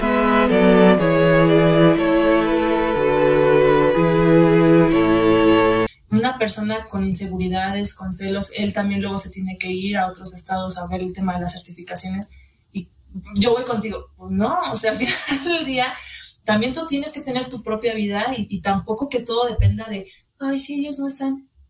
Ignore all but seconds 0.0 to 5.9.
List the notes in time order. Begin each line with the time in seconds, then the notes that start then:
0.00 G#3 B3 B4 E5
0.48 F#3 A4 D5
0.97 E3 E4 G#4 C#5
1.47 D5
1.96 A3 A4 C#5
2.44 B4
2.96 D3 F#4
3.92 E3 E4 G#4
4.90 A2 A4 C#5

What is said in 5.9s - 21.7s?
una persona con inseguridades, con celos, él también luego se tiene que ir a otros estados a ver el tema de las certificaciones y yo voy contigo. Pues no, o sea, al final del día también tú tienes que tener tu propia vida y, y tampoco que todo dependa de, ay, si ellos no están,